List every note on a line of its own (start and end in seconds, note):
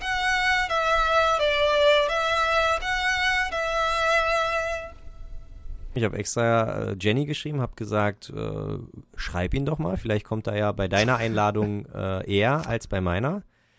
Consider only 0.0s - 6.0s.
0.00 0.69 F#5
0.69 1.39 E5
1.39 2.08 D5
2.08 2.79 E5
2.81 3.51 F#5
3.51 4.92 E5